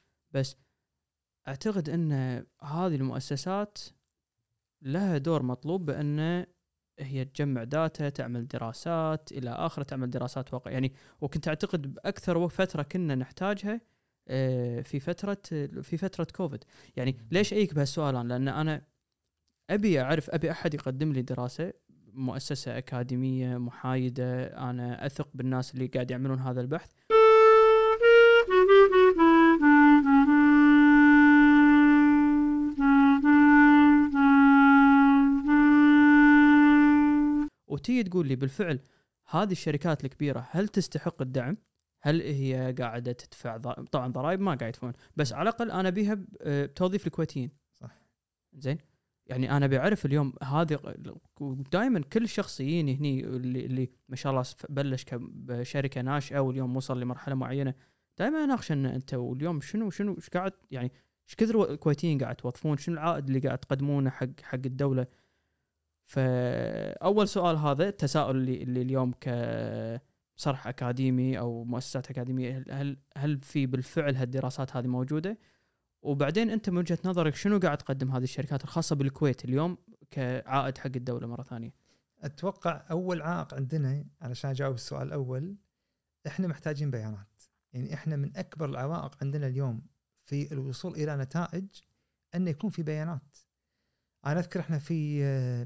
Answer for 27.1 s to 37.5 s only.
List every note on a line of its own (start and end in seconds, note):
27.10 27.98 A4
27.99 28.45 A#4
28.47 28.66 F#4
28.66 28.88 G4
28.89 29.11 F#4
29.15 29.58 E4
29.58 30.02 D4
30.02 30.24 C#4
30.25 32.73 D4
32.75 33.20 C#4
33.20 34.10 D4
34.10 35.44 C#4
35.44 37.47 D4